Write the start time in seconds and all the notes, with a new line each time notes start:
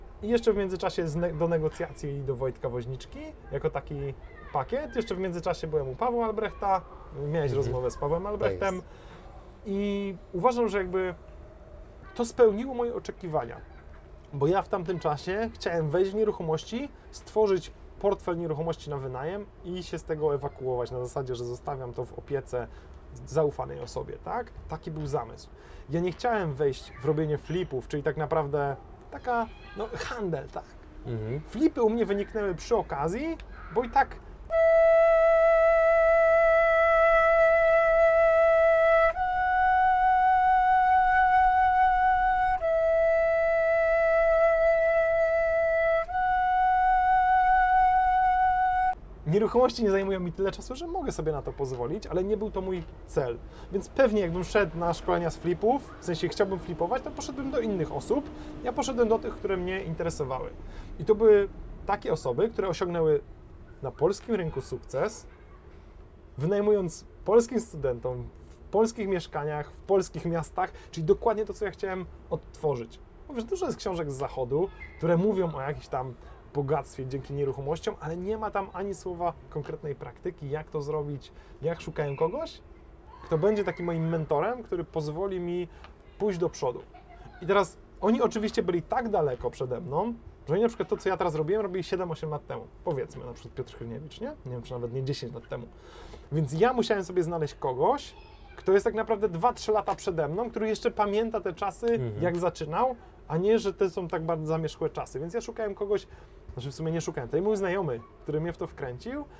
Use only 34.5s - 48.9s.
34.50 E5
39.13 F#5
42.60 E5
46.07 F#5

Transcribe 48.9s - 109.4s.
nieruchomości nie zajmują mi tyle czasu, że mogę sobie na to pozwolić, ale nie był to mój cel. Więc pewnie jakbym szedł na szkolenia z flipów, w sensie chciałbym flipować, to poszedłbym do innych osób. Ja poszedłem do tych, które mnie interesowały. I to były takie osoby, które osiągnęły na polskim rynku sukces, wynajmując polskim studentom w polskich mieszkaniach, w polskich miastach, czyli dokładnie to, co ja chciałem odtworzyć. Bo wiesz, dużo jest książek z zachodu, które mówią o jakimś tam bogactwie dzięki nieruchomościom, ale nie ma tam ani słowa konkretnej praktyki, jak to zrobić, jak szukałem kogoś, kto będzie takim moim mentorem, który pozwoli mi pójść do przodu. I teraz oni oczywiście byli tak daleko przede mną, że oni na przykład to, co ja teraz robiłem, robili 7-8 lat temu. Powiedzmy, na przykład Piotr Chylniewicz, nie? Nie wiem, czy nawet nie 10 lat temu. Więc ja musiałem sobie znaleźć kogoś, kto jest tak naprawdę 2-3 lata przede mną, który jeszcze pamięta te czasy, Mhm. jak zaczynał, a nie, że te są tak bardzo zamierzchłe czasy. Więc ja szukałem kogoś, znaczy w sumie nie szukałem, to mój znajomy, który mnie w to wkręcił,